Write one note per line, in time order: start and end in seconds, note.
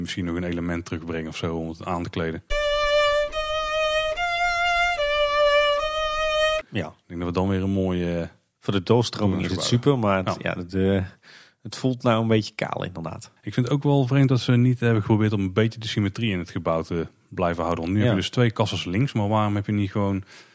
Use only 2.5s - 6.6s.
2.50 3.28 D5
3.32 4.14 D#5
4.16 4.97 F5
4.97 5.79 D5
5.79 6.61 D#5